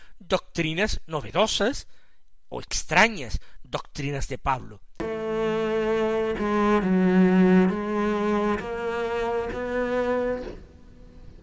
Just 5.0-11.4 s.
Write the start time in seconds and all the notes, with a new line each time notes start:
5.00 A3
6.38 G#3
6.82 F#3
7.69 G#3
8.59 A#3
9.52 B3